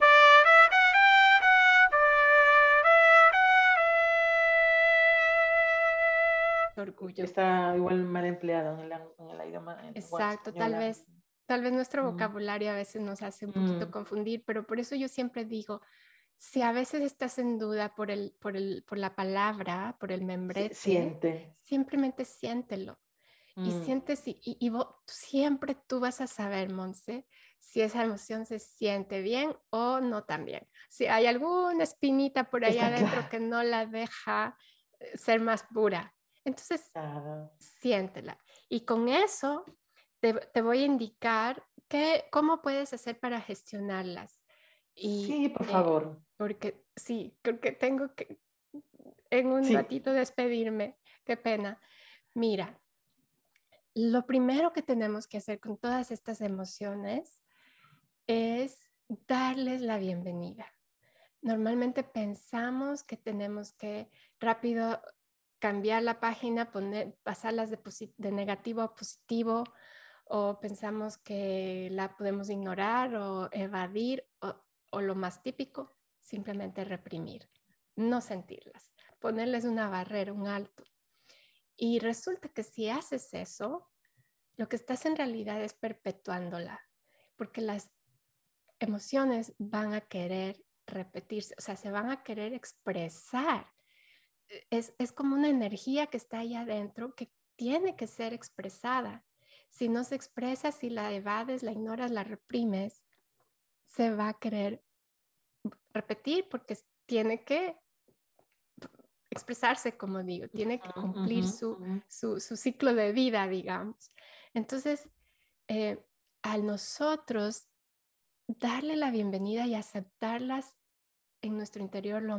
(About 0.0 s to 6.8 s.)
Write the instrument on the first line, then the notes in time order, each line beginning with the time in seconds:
trumpet
0.00 D5
0.44 E5
0.71 F#5
0.93 G5
1.41 F#5
1.91 D5
2.83 E5
3.32 F#5
3.76 E5